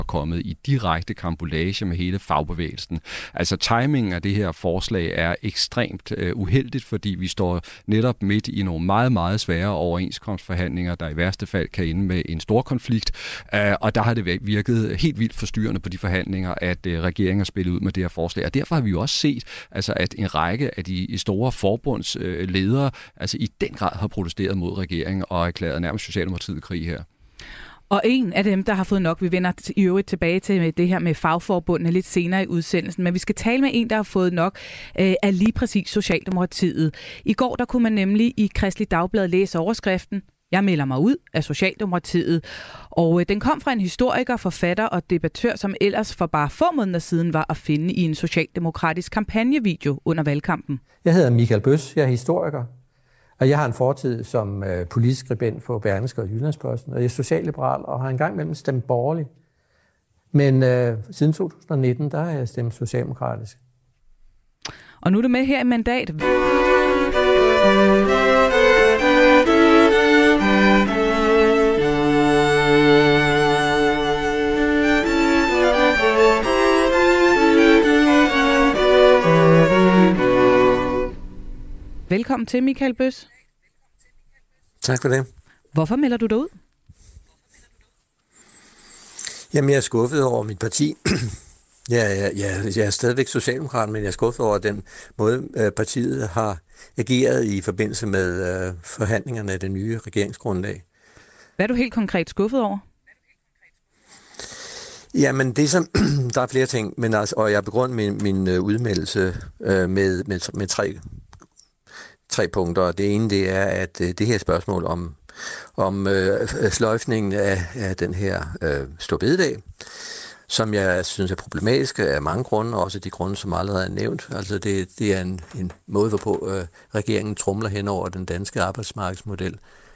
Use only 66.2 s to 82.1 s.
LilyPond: <<
  \new Staff \with { instrumentName = "violin" } { \time 4/4 \tempo 4 = 129 b'2 d''2 | e''4 fis''4 g''4 e''4 | fis''4 g''4 e''2 | fis''1~ |
fis''2~ fis''8 g''8 a''4~ | a''16 f''16 g''4 a''8 ais''4 a''4~ | a''8 g''8 fis''2 d''4 | cis''2 b'2 | }
  \new Staff \with { instrumentName = "violin" } { \time 4/4 fis'2 b'2 | c''2 b'4 a'4~ | a'4 b'4 a'2~ | a'1~ |
a'1 | d''4 cis''4 c''2 | a'4. b'8 cis''4 b'4~ | b'4 ais'4 fis'2 | }
  \new Staff \with { instrumentName = "viola" } { \time 4/4 d'2 fis'4 g'4~ | g'4 a'4 d'4 e'4 | d'2 cis'2 | d'1~ |
d'2. e'4 | f'8 d'8 a'4 g'4 f'4 | e'4 d'4 cis'4 fis'4 | g'4 fis'8 e'8 d'2 | }
  \new Staff \with { instrumentName = "cello" } { \time 4/4 b8 cis'8 d'8 cis'8 b8 a8 g4 | c'4 b8 a8 b4 cis'4 | d'4 g4 a2 | d1~ |
d2 d'4 cis'4 | b4 a4 e'4 f'4 | cis'4 d'4 ais4 b4 | e4 fis4 b,2 | }
>>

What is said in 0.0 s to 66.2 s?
er kommet i direkte kampolage med hele fagbevægelsen. Altså, timingen af det her forslag er ekstremt øh, uheldigt, fordi vi står netop midt i nogle meget, meget svære overenskomstforhandlinger, der i værste fald kan ende med en stor konflikt. Øh, og der har det virket helt vildt forstyrrende på de forhandlinger, at øh, regeringen har spillet ud med det her forslag. Og derfor har vi jo også set, altså, at en række af de store forbundsledere øh, altså, i den grad har protesteret mod regeringen og erklæret nærmest Socialdemokratiet krig her. Og en af dem, der har fået nok, vi vender i øvrigt tilbage til det her med fagforbundene lidt senere i udsendelsen, men vi skal tale med en, der har fået nok, øh, af lige præcis Socialdemokratiet. I går der kunne man nemlig i Kristelig Dagblad læse overskriften, jeg melder mig ud af Socialdemokratiet, og øh, den kom fra en historiker, forfatter og debattør, som ellers for bare få måneder siden var at finde i en socialdemokratisk kampagnevideo under valgkampen. Jeg hedder Michael Bøs, jeg er historiker, og jeg har en fortid som øh, politisk skribent for Berlingske og Jyllandsposten, og jeg er socialliberal og har engang mellem stemt borgerligt. Men øh, siden 2019, der har jeg stemt socialdemokratisk. Og nu er du med her i Mandat.